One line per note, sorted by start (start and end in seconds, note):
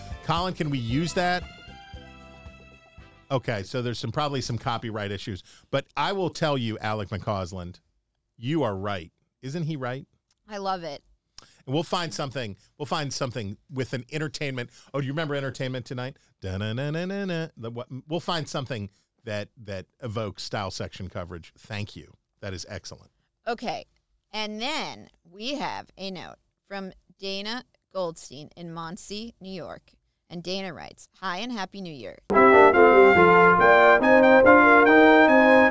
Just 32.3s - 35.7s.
32.30 32.53 C4
32.30 32.52 E4
32.30 32.73 G4
32.30 32.73 E5
32.52 32.74 A#3
32.52 32.73 D4
32.73 32.92 A3
32.73 33.15 C4
32.73 32.93 F4
32.73 33.58 F5
32.92 33.13 G3
32.92 33.14 G4
33.14 33.57 F3
33.14 34.00 F4
33.14 33.57 A4
33.58 33.99 A#3
33.58 34.02 D5
33.58 34.01 G5
33.99 34.42 C4
33.99 34.42 D#4
33.99 34.63 C5
33.99 34.22 G#5
34.22 34.43 G5
34.44 34.85 D4
34.44 34.88 F4
34.44 34.85 F5
34.63 35.27 A#4
34.85 35.27 D#4
34.85 35.70 D#4
34.85 35.28 G5
35.27 35.70 C4
35.27 35.70 C5
35.27 35.70 G#5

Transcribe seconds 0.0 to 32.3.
Colin, can we use that? Okay, so there's some probably some copyright issues, but I will tell you, Alec McCausland, you are right. Isn't he right? I love it. And we'll find something. We'll find something with an entertainment. Oh, do you remember entertainment tonight? Da-na-na-na-na-na. The what- We'll find something that that evokes style section coverage. Thank you. That is excellent. Okay. And then we have a note from Dana Goldstein in Muncie, New York. And Dana writes, Hi and Happy New Year.